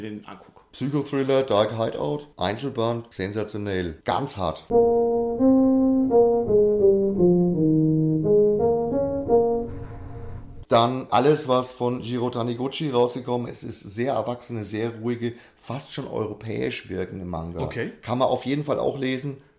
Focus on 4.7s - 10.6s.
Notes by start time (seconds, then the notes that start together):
4.70 A#3
5.38 C4
6.10 A#3
6.46 G#3
6.79 G3
7.18 F3
7.53 D#3
8.23 G#3
8.59 A#3
8.91 C#4
9.28 A#3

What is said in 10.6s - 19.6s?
Dann alles, was von Jiro Taniguchi rausgekommen ist, ist sehr erwachsene, sehr ruhige, fast schon europäisch wirkende Manga. Okay. Kann man auf jeden Fall auch lesen.